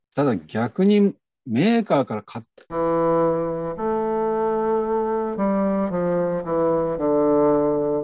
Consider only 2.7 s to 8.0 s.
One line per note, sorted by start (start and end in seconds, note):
2.70 3.75 E3
3.77 5.36 A3
5.36 5.89 G3
5.89 6.43 F3
6.44 6.97 E3
6.97 8.03 D3